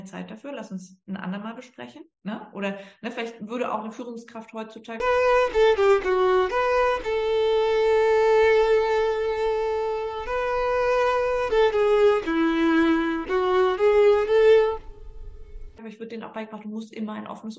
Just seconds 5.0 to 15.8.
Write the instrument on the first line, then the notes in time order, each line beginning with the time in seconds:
violin
5.00 B4
5.53 A4
5.76 G4
6.04 F#4
6.50 B4
7.04 A4
10.26 B4
11.50 A4
11.72 G#4
12.25 E4
13.28 F#4
13.77 G#4
14.27 A4